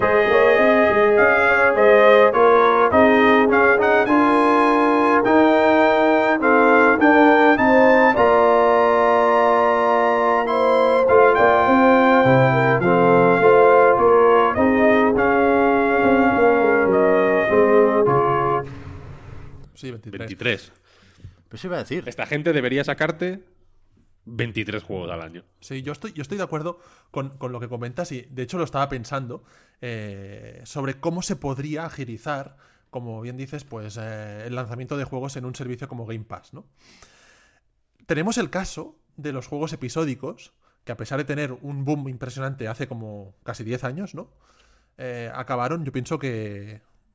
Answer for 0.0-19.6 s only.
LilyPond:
<<
  \new Staff \with { instrumentName = "trumpet" } { \time 4/4 \tempo 4 = 103 dis''2 f''4 dis''4 | cis''4 dis''4 f''8 fis''8 gis''4~ | gis''4 g''2 f''4 | g''4 a''4 ais''2~ |
ais''2 c'''4 f''8 g''8~ | g''2 f''2 | cis''4 dis''4 f''2~ | f''4 dis''2 cis''4 | }
  \new Staff \with { instrumentName = "horn" } { \time 4/4 c''8 cis''8 dis''4. cis''8 c''4 | ais'4 gis'2 ais'4~ | ais'2. a'4 | ais'4 c''4 d''2~ |
d''2 c''4. d''8 | c''4. ais'8 a'4 c''4 | ais'4 gis'2. | ais'2 gis'2 | }
  \new Staff \with { instrumentName = "trombone" } { \time 4/4 gis'1 | f'4 dis'4 cis'8 dis'8 f'4~ | f'4 dis'2 c'4 | d'4 dis'4 f'2~ |
f'2 e'4 f'4~ | f'4 e'4 c'4 f'4~ | f'4 dis'4 cis'2~ | cis'2 c'4 f'4 | }
  \new Staff \with { instrumentName = "tuba" } { \time 4/4 gis8 ais8 c'8 gis8 cis'4 gis4 | ais4 c'4 cis'4 d'4~ | d'4 dis'2. | d'4 c'4 ais2~ |
ais2. a8 ais8 | c'4 c4 f4 a4 | ais4 c'4 cis'4. c'8 | ais8 gis8 fis4 gis4 cis4 | }
>>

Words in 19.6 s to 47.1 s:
Sí, 23. 23. Pero iba a decir. Esta gente debería sacarte 23 juegos al año. Sí, yo estoy, yo estoy de acuerdo con, lo que comentas y de hecho lo estaba pensando eh, sobre cómo se podría agilizar como bien dices, pues eh, el lanzamiento de juegos en un servicio como Game Pass, ¿no? Tenemos el caso de los juegos episódicos, que a pesar de tener un boom impresionante hace como casi 10 años, ¿no? Eh, acabaron, yo pienso que